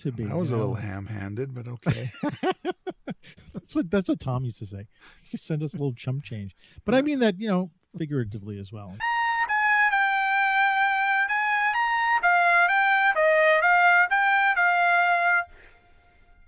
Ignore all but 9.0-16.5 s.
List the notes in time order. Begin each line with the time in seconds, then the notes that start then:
9.00 A#5
9.48 G#5
9.90 G5
11.28 G#5
11.74 A#5
12.22 F5
12.68 G5
13.15 D#5
13.61 F5
14.10 G5
14.55 F5